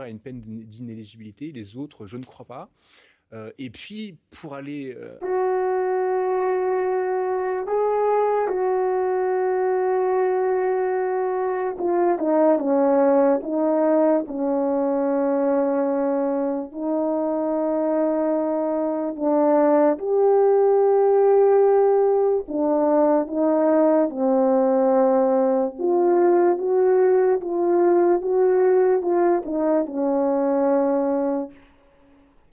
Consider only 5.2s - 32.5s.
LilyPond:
\new Staff \with { instrumentName = "horn" } { \time 4/4 \tempo 4 = 73 fis'2. gis'4 | fis'1 | f'8 dis'8 cis'4 dis'4 cis'4~ | cis'2 dis'2~ |
dis'4 d'4 g'2~ | g'4 d'4 dis'4 c'4~ | c'4 f'4 fis'4 f'4 | fis'4 f'8 dis'8 cis'2 | }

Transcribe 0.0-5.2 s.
à une peine d'inéligibilité. Les autres, je ne crois pas. et puis, pour aller,